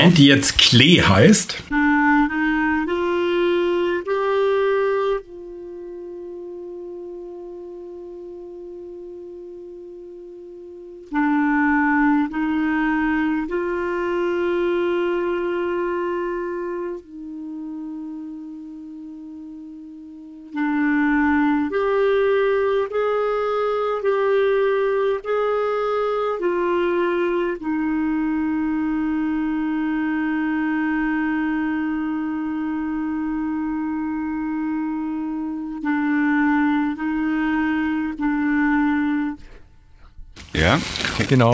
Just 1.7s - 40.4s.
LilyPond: \new Staff \with { instrumentName = "clarinet" } { \time 4/4 \tempo 4 = 51 d'8 dis'8 f'4 g'4 f'4~ | f'1 | d'4 dis'4 f'2~ | f'4 dis'2. |
d'4 g'4 gis'4 g'4 | gis'4 f'4 dis'2~ | dis'1~ | dis'4 d'4 dis'4 d'4 | }